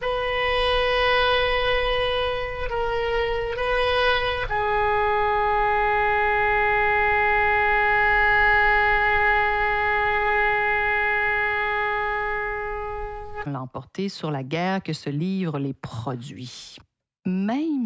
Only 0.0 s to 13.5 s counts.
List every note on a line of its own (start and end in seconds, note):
0.01 2.69 B4
2.69 3.56 A#4
3.56 4.46 B4
4.49 13.44 G#4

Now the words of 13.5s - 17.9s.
l'emporter sur la guerre que se livrent les produits. Même